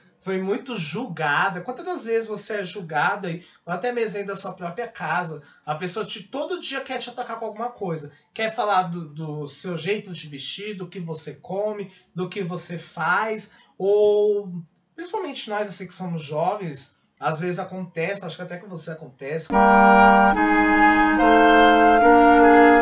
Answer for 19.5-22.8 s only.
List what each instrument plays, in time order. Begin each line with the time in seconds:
19.50 bassoon G3, clarinet A#3, oboe A#4, flute G5
20.32 bassoon G#3, clarinet D#4, oboe G#4, flute G#5
21.17 bassoon A3, oboe C5, flute F5
22.00 bassoon A#3, clarinet D4, oboe A#4
22.42 oboe G#4